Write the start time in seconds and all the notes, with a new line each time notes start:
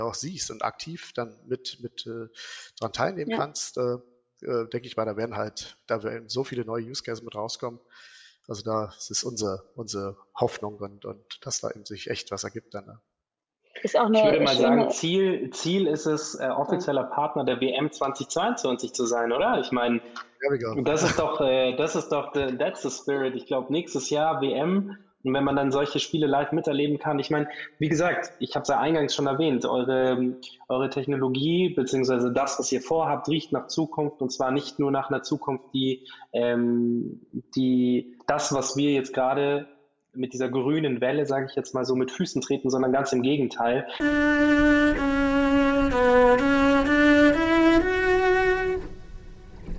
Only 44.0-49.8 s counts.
44.00 D4
44.97 C#4
45.91 B3
46.39 C#4
46.86 D4
47.34 E4
47.81 F#4